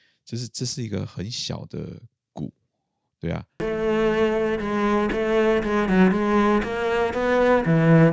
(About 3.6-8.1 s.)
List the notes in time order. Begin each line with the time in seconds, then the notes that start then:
3.60 A3
4.58 G#3
5.11 A3
5.63 G#3
5.88 F#3
6.11 G#3
6.63 A#3
7.13 B3
7.65 E3